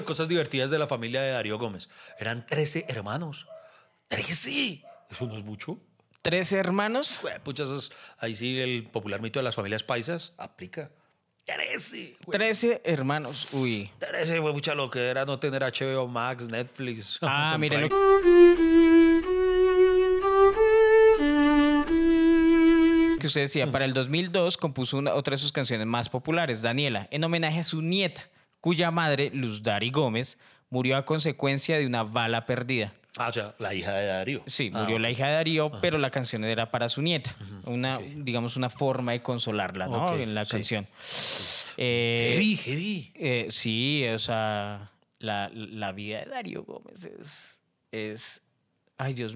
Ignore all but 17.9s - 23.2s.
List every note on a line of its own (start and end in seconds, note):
17.90 18.22 G4
18.22 18.55 F4
18.57 19.22 E4
19.23 20.21 F#4
20.21 20.54 G4
20.55 21.18 A4
21.18 21.84 D4
21.88 23.18 E4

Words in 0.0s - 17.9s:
cosas divertidas de la familia de Darío Gómez. Eran 13 hermanos. ¡13! ¿Eso no es mucho? ¿Tres hermanos? Ahí sí el popular mito de las familias paisas aplica. 13. güey. Trece hermanos. Uy. 13, güey, mucha lo que era no tener HBO Max, Netflix. Ah, Amazon mire lo